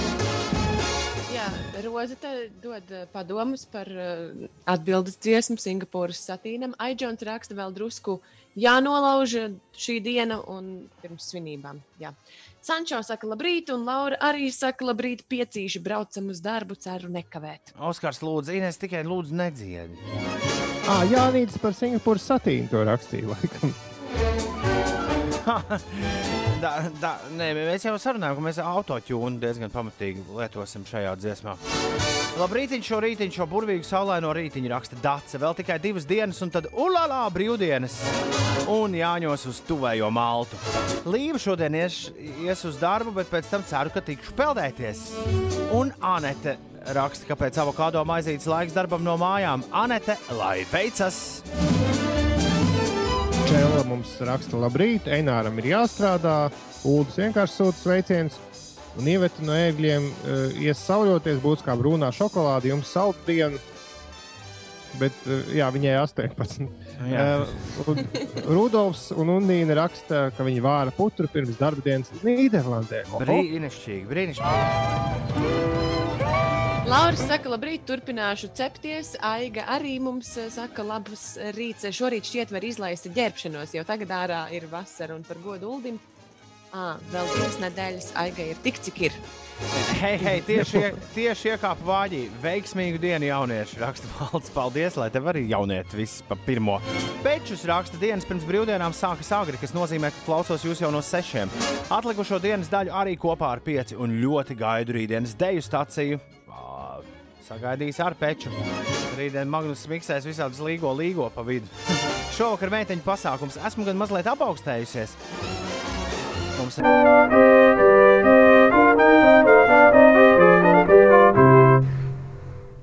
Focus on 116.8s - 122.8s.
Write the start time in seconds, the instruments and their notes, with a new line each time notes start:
116.80 tuba B3, trombone D4, horn D5, trumpet G5
117.05 trumpet F5
117.29 tuba C4, trombone G4, horn C5, trumpet D#5
117.75 tuba G3, horn B4, trumpet D5
118.23 tuba C4, horn C5, trumpet D#5
118.70 tuba D4, trombone F4, horn A#4, trumpet F5
118.95 trombone D#4, tuba D#4, trumpet G5
119.20 tuba C4, horn D#5
119.43 tuba A3, horn C5, trumpet F5
119.67 tuba B3, trombone D4, horn D5
119.92 tuba C4, trombone D#4, trumpet D#5
120.13 trombone G4, horn C5
120.36 tuba F3, trombone G#4, trumpet D5
120.62 trombone D4, horn B4, trumpet D#5
120.73 horn A4, trumpet F5
120.87 tuba G3, trombone G4, horn B4, trumpet D5
121.10 trombone F4
121.33 tuba C3, trombone E4, horn G4, trumpet C5